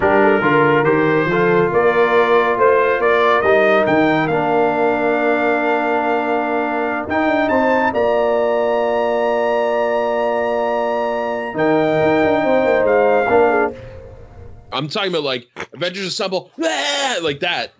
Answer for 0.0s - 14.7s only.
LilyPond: <<
  \new Staff \with { instrumentName = "trumpet" } { \time 4/4 \tempo 4 = 140 ais'2 c''2 | d''2 c''4 d''4 | dis''4 g''4 f''2~ | f''1~ |
f''8 g''4 a''4 ais''4.~ | ais''1~ | ais''2. g''4~ | g''2 f''2 | }
  \new Staff \with { instrumentName = "horn" } { \time 4/4 g'8 a'8 ais'2 a'4 | ais'2 c''4 ais'4~ | ais'1~ | ais'1~ |
ais'4. c''4 d''4.~ | d''1~ | d''2. ais'4~ | ais'4 c''2 ais'8 gis'8 | }
  \new Staff \with { instrumentName = "trombone" } { \time 4/4 d'4 f'4 g'4 f'4~ | f'1 | dis'2 d'2~ | d'1~ |
d'8 dis'2 f'4.~ | f'1~ | f'2. dis'4~ | dis'2. d'4 | }
  \new Staff \with { instrumentName = "tuba" } { \time 4/4 g4 d4 dis4 f4 | ais2 a4 ais4 | g4 dis4 ais2~ | ais1~ |
ais8 dis'8 d'8 c'4 ais4.~ | ais1~ | ais2. dis4 | dis'8 d'8 c'8 ais8 gis4 ais4 | }
>>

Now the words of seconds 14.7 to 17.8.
I'm talking about like Avengers Assemble, "Ah," like that.